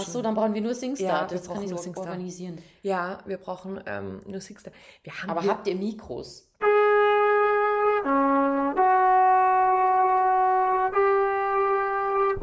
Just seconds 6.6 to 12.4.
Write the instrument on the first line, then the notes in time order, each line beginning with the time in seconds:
trombone
6.62 G#4
8.04 C#4
8.76 F#4
10.92 G4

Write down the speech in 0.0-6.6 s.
Ach so, dann brauchen wir nur Singstar. Ja, wir das kann ich nur so Singstar. organisieren. Ja, wir brauchen ähm, nur Sixter. Wir haben Aber hier, habt ihr Mikros?